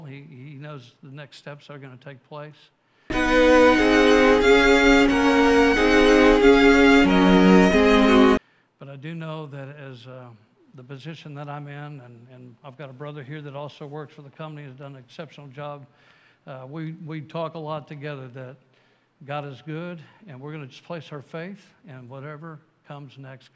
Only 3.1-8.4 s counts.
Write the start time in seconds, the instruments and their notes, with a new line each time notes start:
3.10 cello B3, viola D#4, violin B4 F#5
3.78 cello C4, violin G#4
4.40 cello C#4, viola C#4, violin F5
5.08 cello A#3, violin A#4 F#5
5.75 cello C4, viola D#4, violin G#4
6.40 cello C#4, viola C#4, violin F5
7.04 cello F#3, violin A#4 D#5
7.71 cello G#3, viola C4, violin G#4
8.08 violin F#4